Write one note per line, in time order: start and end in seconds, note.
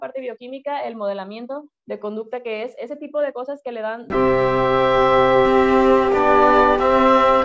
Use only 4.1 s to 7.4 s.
4.10 5.45 C3
4.10 6.10 C4
4.10 7.44 G4
4.10 6.11 E5
5.45 6.12 C4
6.11 6.78 B3
6.11 6.77 D4
6.11 6.79 D5
6.78 7.44 C4
6.78 7.44 E5